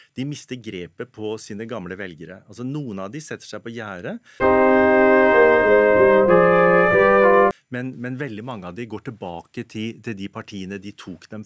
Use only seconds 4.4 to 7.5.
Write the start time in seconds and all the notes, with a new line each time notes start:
4.40 C4 D#4 G4 C5
5.33 A#3
5.63 G#3 C5
5.97 G3
6.26 F3 G#4 D5
6.91 G3 G4 B4
7.22 F4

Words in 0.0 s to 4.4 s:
de mister grepet på sine gamle velgere. Altså Noen av de setter seg på gjerdet,